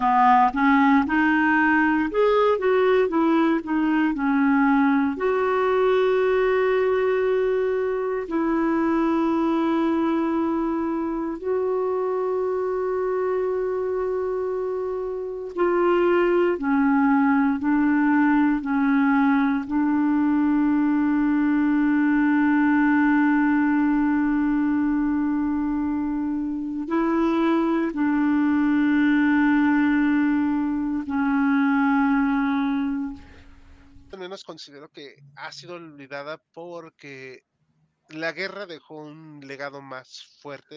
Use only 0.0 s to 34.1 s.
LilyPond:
\new Staff \with { instrumentName = "clarinet" } { \time 4/4 \tempo 4 = 58 b8 cis'8 dis'4 gis'8 fis'8 e'8 dis'8 | cis'4 fis'2. | e'2. fis'4~ | fis'2. f'4 |
cis'4 d'4 cis'4 d'4~ | d'1~ | d'2 e'4 d'4~ | d'2 cis'2 | }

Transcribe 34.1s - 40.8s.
al menos considero que ha sido olvidada porque la guerra dejó un legado más fuerte